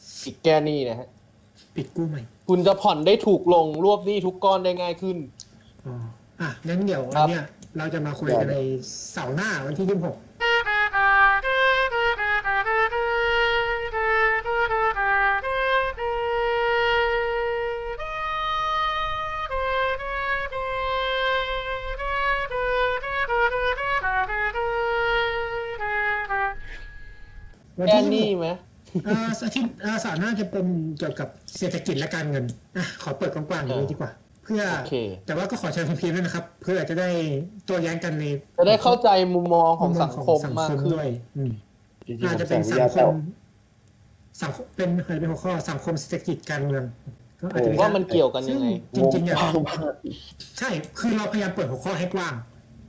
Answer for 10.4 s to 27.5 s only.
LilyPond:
\new Staff \with { instrumentName = "oboe" } { \time 4/4 \tempo 4 = 119 ais'8 gis'8 g'4 c''4 ais'8 gis'8 | g'8 a'8 ais'2 a'4 | ais'8 a'8 g'4 c''4 ais'4~ | ais'2. dis''4~ |
dis''2 c''4 cis''4 | c''2. cis''4 | b'4 cis''8 ais'8 b'8 cis''8 fis'8 gis'8 | ais'2~ ais'8 gis'4 g'8 | }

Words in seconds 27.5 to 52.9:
วันแก้ที่หยี่นี้สิบหกไหมเอ่ออาทิตย์เอ่อเสาร์หน้าจะเป็นเกี่ยวกับเศรษฐกิจและการเงินอะขอเปิดกว้างๆอย่างนี้ดีกว่าเพื่อโอเคแต่ว่าก็ขอเชิญคุณพีมด้วยนะครับ เพื่อจะได้ตัวแย้งกันในจะได้เข้าใจมุมมองของมุสังคมสังมากคมขึ้นด้วยอืมจริงๆอาจผมจะเป็นสั่งสัวิงทคยามสังคมเป็นเคยเป็นหัวข้อสังคมเศรษฐกิจการเมืองก็อาจผจะมว่ามันเกี่ยวกันยังไงซึ่จริงๆเนี่ยงงมากใช่คือเราพยายามเปิดหัวข้อให้กว้าง